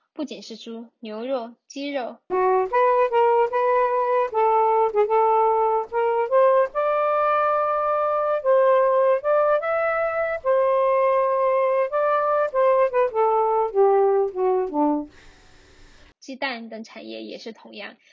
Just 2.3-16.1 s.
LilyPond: \new Staff \with { instrumentName = "saxophone" } { \time 4/4 \tempo 4 = 150 fis'4 b'4 ais'4 b'4~ | b'4 a'4. gis'8 a'4~ | a'4 ais'4 c''4 d''4~ | d''2.~ d''16 c''8.~ |
c''4~ c''16 d''4 e''4.~ e''16~ | e''16 c''2.~ c''8. | d''4. c''4 b'8 a'4~ | a'8 g'4. fis'4 d'4 | }